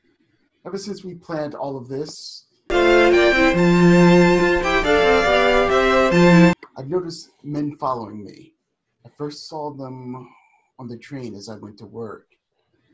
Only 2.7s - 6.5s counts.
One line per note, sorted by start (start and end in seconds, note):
2.70 3.12 A3
2.70 3.34 F4
2.70 3.13 C5
2.70 3.11 F5
3.11 3.31 A#3
3.11 3.34 D5
3.11 3.54 G5
3.31 3.52 C4
3.31 3.54 E4
3.31 4.82 C5
3.53 4.39 F3
3.53 4.61 F4
3.53 4.63 A5
4.40 4.62 F4
4.63 4.83 E4
4.63 4.83 G4
4.63 4.84 G5
4.82 5.02 D4
4.82 5.25 A4
4.82 5.68 D5
4.82 5.69 F5
5.02 5.24 C4
5.25 5.67 B3
5.25 6.11 G4
5.69 6.11 C4
5.69 6.53 C5
5.69 6.11 E5
6.11 6.53 F3
6.11 6.31 F4
6.11 6.53 A5
6.31 6.53 E4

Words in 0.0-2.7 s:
Ever since we planned all of this,